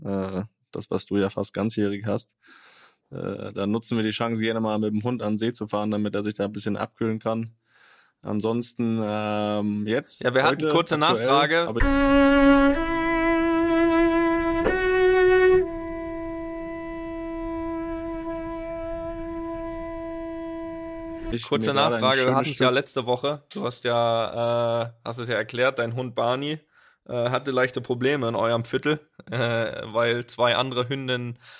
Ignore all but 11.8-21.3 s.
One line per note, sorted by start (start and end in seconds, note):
11.81 12.74 C#4
12.74 14.64 E4
14.68 15.60 F#4
15.60 21.32 E4